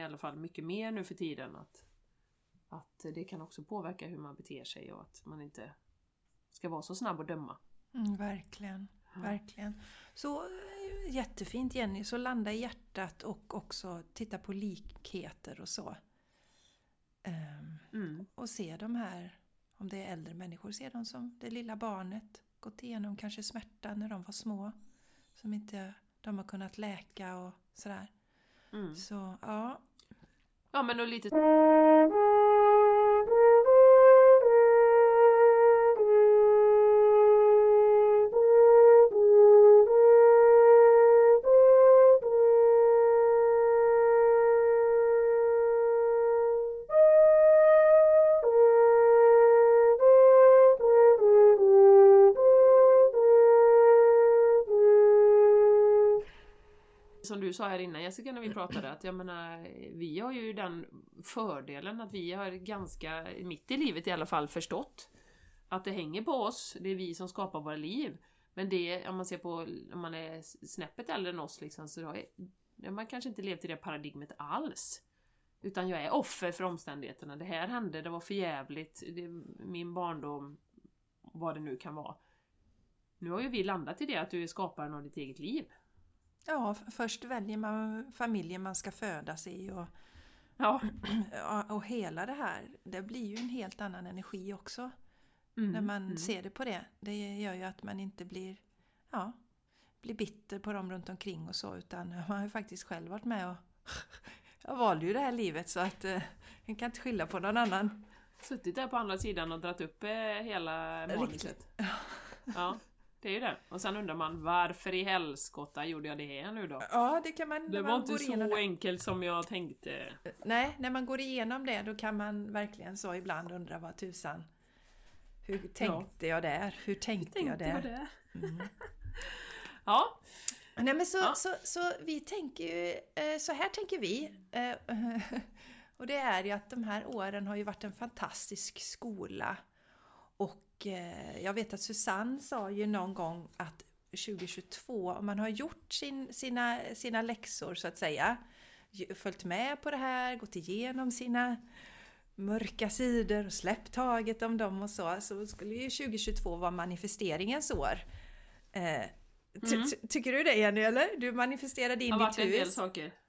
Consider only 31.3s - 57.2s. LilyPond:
\new Staff \with { instrumentName = "horn" } { \time 4/4 \tempo 4 = 77 dis'4 gis'4. ais'8 c''4 | ais'2 gis'2~ | gis'4 ais'4 gis'4 ais'4~ | ais'4 c''4 ais'2~ |
ais'1 | dis''2 ais'2 | c''4 ais'8 gis'8 g'4 c''4 | ais'2 gis'2 | }